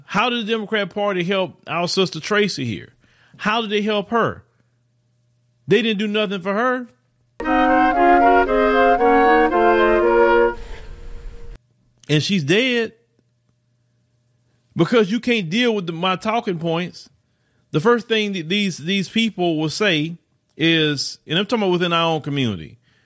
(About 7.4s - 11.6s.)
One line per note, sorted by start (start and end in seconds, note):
7.40 7.91 C4
7.40 7.92 D#4
7.40 7.68 D#5
7.40 7.91 F#5
7.68 7.94 C5
7.91 8.43 C#4
7.91 8.21 F4
7.91 8.20 G#4
7.91 8.43 F5
8.20 8.45 F#4
8.20 8.46 A#4
8.45 8.97 C4
8.45 8.97 G#4
8.45 8.98 C5
8.45 8.71 D#5
8.72 8.96 F5
8.96 9.49 A#3
8.96 9.25 C#4
8.96 9.49 C#5
8.96 9.48 F#5
9.25 9.50 D#4
9.49 10.00 A3
9.49 10.53 F4
9.49 10.01 C5
9.49 9.76 F5
9.77 10.02 D#5
10.00 10.51 A#3
10.00 10.56 A#4
10.00 10.54 C#5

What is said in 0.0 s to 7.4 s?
How did the Democrat Party help our sister Tracy here? How did they help her? They didn't do nothing for her.